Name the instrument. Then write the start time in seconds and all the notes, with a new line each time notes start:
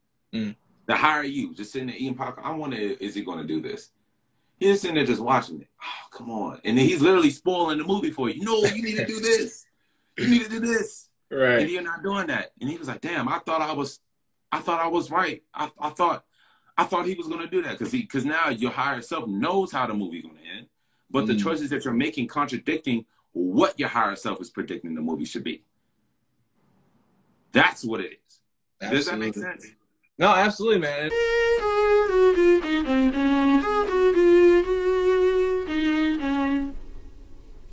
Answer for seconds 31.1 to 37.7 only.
viola
31.10 A#4
31.59 G#4
32.09 F#4
32.35 F4
32.63 D#4
32.85 C4
33.13 C#4
33.62 G#4
33.88 F#4
34.13 F4
34.63 F#4
35.67 D#4
36.19 C#4